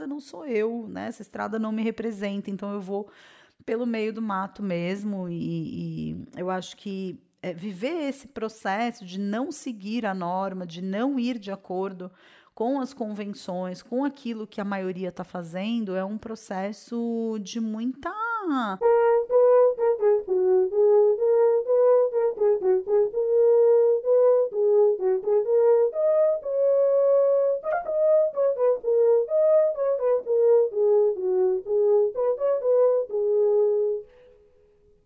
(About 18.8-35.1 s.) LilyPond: \new Staff \with { instrumentName = "horn" } { \time 4/4 \tempo 4 = 126 ais'4 b'4 ais'8 gis'8 fis'4 | gis'4 ais'4 b'4 ais'8 gis'8 | fis'8 gis'8 ais'2 b'4 | gis'4 fis'8 gis'8 ais'4 dis''4 |
cis''2~ cis''8 dis''16 f''16 dis''4 | cis''8 b'8 ais'4 dis''4 cis''8 b'8 | ais'4 gis'4 fis'4 gis'4 | b'8 cis''8 b'4 gis'2 | }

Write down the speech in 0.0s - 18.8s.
não sou eu, né? Essa estrada não me representa, então eu vou pelo meio do mato mesmo. E, e eu acho que é, viver esse processo de não seguir a norma, de não ir de acordo com as convenções, com aquilo que a maioria está fazendo, é um processo de muita